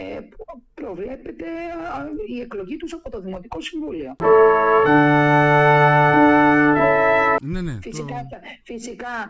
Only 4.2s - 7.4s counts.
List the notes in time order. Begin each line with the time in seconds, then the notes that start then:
4.20 A3 E4 A4 C#5
4.84 D3 D4 F#5
6.13 D4
6.74 C#4 E4 E5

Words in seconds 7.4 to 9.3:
Ναι, ναι, φυσικά, θα, φυσικά,